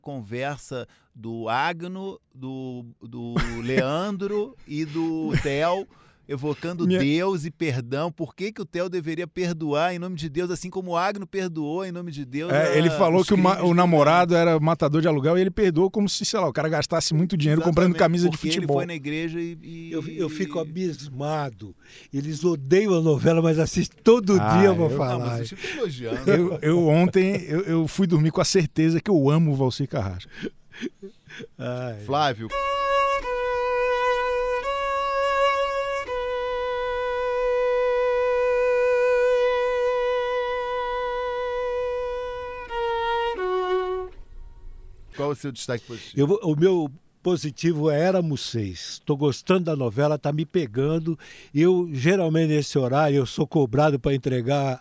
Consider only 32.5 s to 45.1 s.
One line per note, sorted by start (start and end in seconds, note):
32.50 33.21 C#5
33.22 34.63 B4
34.63 36.06 C#5
36.07 42.68 B4
42.68 43.36 A#4
43.36 44.07 F#4